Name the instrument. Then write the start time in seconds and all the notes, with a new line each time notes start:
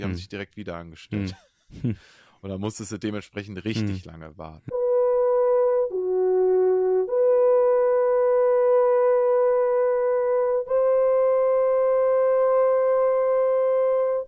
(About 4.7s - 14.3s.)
horn
4.70 B4
5.90 F#4
7.07 B4
10.66 C5